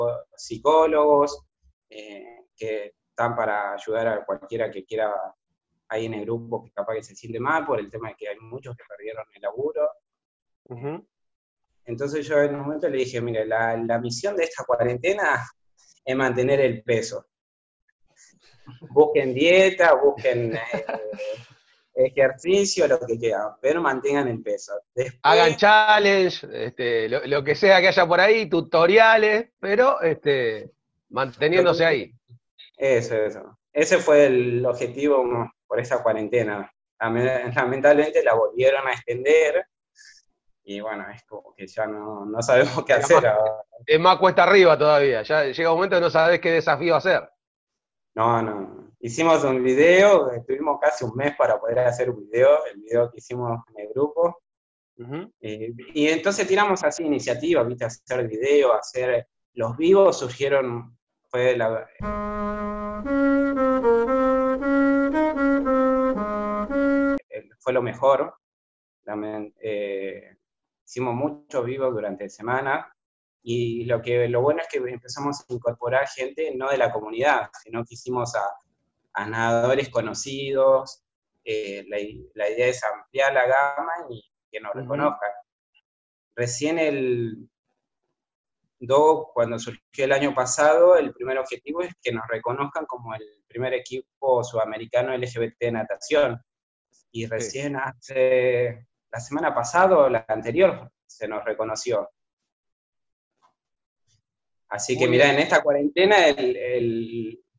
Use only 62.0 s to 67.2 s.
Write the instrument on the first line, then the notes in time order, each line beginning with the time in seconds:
bassoon
62.02 G#3
63.03 C#4
63.55 C4
63.82 A#3
64.05 C4
64.60 C#4
65.12 D#4
65.34 C#4
65.64 C4
66.14 G#3
66.68 C#4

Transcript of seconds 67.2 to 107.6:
fue lo mejor. También, eh, hicimos muchos vivos durante la semana. Y lo, que, lo bueno es que empezamos a incorporar gente no de la comunidad, sino que hicimos a, a nadadores conocidos, eh, la, idea es ampliar la gama y que nos reconozcan. Recién el DO, cuando surgió el año pasado, el primer objetivo es que nos reconozcan como el primer equipo sudamericano LGBT de natación. Y recién hace, la semana pasada o la anterior, se nos reconoció. Así que mira, en esta cuarentena, el,